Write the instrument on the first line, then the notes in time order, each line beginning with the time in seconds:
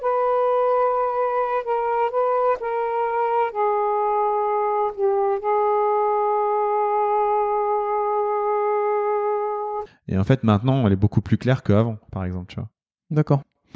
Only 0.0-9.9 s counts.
saxophone
0.00 B4
1.64 A#4
2.10 B4
2.60 A#4
3.51 G#4
4.94 G4
5.39 G#4